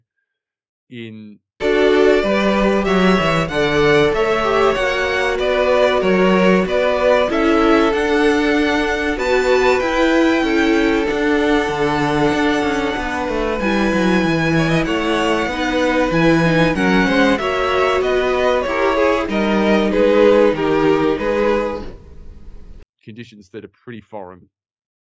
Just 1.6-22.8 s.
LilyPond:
<<
  \new Staff \with { instrumentName = "violin" } { \time 4/4 \tempo 4 = 95 d''2 e''4 fis''4 | e''4 fis''4 d''4 cis''4 | d''4 e''4 fis''2 | a''4 g''2 fis''4~ |
fis''2. gis''4~ | gis''4 fis''2 gis''4 | fis''4 e''4 dis''4 cis''4 | dis''4 b'4 ais'4 b'4 | }
  \new Staff \with { instrumentName = "violin" } { \time 4/4 a'4 b'4 cis''4 d''4 | cis''2 b'4 ais'4 | b'4 a'2. | b'2 a'2~ |
a'2 b'2~ | b'8 cis''16 dis''16 cis''4 b'2 | ais'8 c''8 cis''4 b'4 ais'8 gis'8 | ais'4 gis'4 g'4 gis'4 | }
  \new Staff \with { instrumentName = "viola" } { \time 4/4 fis'4 g'2 a'4~ | a'8 g'8 fis'2.~ | fis'4 e'4 d'2 | fis'4 e'2 d'4~ |
d'2. e'4~ | e'2 dis'4 e'8 dis'8 | cis'4 fis'2 g'8 gis'8 | dis'1 | }
  \new Staff \with { instrumentName = "cello" } { \time 4/4 d'4 g4 fis8 e8 d4 | a4 ais4 b4 fis4 | b4 cis'4 d'2 | b4 e'4 cis'4 d'4 |
d4 d'8 cis'8 b8 a8 g8 fis8 | e4 a4 b4 e4 | fis8 gis8 ais4 b4 e'4 | g4 gis4 dis4 gis4 | }
>>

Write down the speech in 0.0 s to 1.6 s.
in